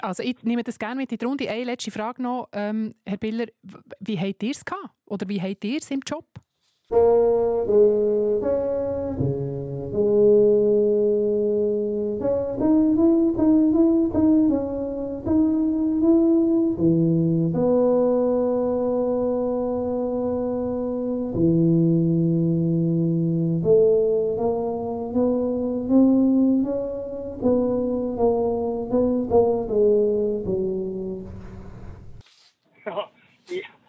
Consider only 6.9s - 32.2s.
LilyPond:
\new Staff \with { instrumentName = "tuba" } { \time 4/4 \tempo 4 = 79 ais4 gis4 cis'4 cis4 | gis2. cis'8 dis'8 | e'8 dis'8 e'8 dis'8 cis'4 dis'4 | e'4 e4 b2~ |
b2. e4~ | e2 a4 ais4 | b4 c'4 cis'4 b4 | ais4 b8 ais8 gis4 fis4 | }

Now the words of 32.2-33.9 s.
Ja, wie,